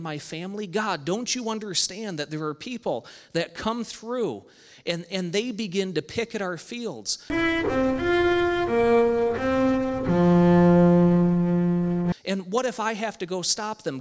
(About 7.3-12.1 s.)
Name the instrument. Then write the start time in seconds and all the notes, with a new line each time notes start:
double bass
7.30 E4
7.68 C4
7.98 F4
8.67 A#3
9.37 C4
10.06 F3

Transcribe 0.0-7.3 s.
my family. God, don't you understand that there are people that come through and, and they begin to pick at our fields?